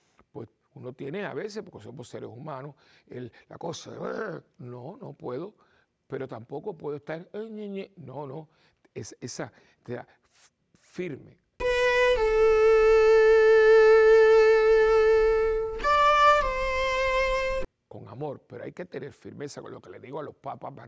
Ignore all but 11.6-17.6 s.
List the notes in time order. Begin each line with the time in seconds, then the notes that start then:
11.60 B4
12.16 A4
15.83 D5
16.42 C5